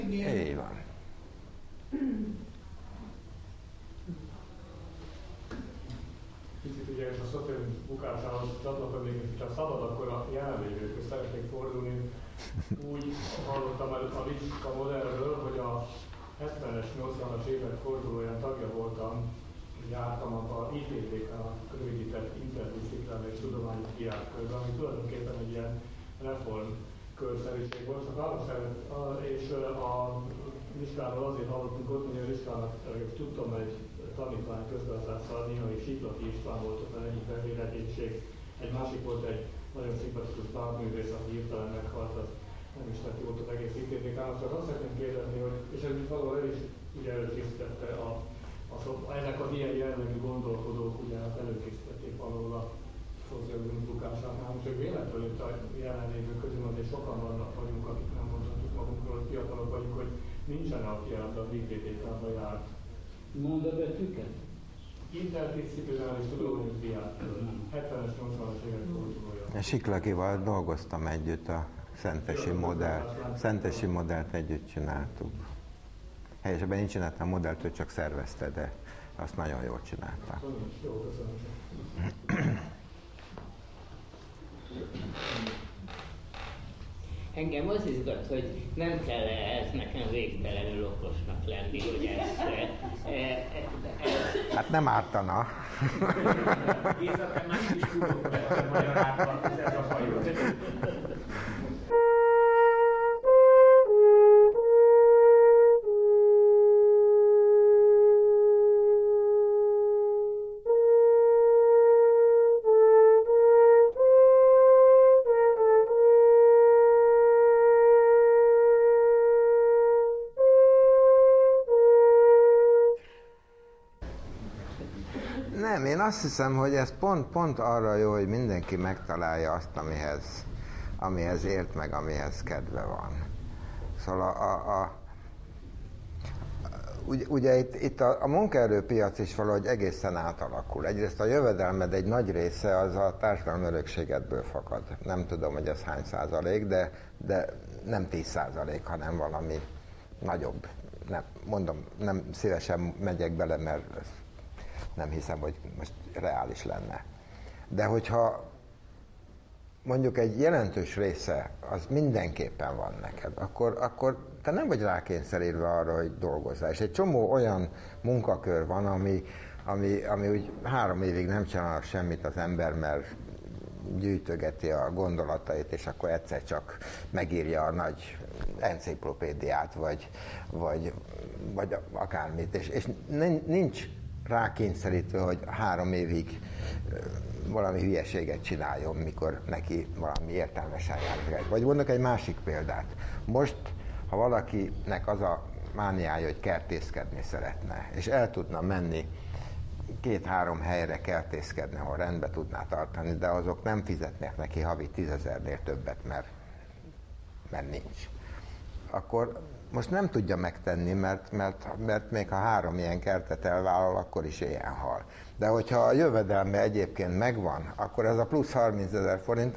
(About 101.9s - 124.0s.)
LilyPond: \new Staff \with { instrumentName = "horn" } { \time 4/4 \tempo 4 = 91 ais'2 c''4 gis'4 | ais'2 gis'2~ | gis'1~ | gis'4~ gis'16 ais'2~ ais'8.~ |
ais'16 a'4 ais'4 c''4.~ c''16~ | c''16 ais'8 a'8 ais'2~ ais'8.~ | ais'1 | c''2 ais'2 | }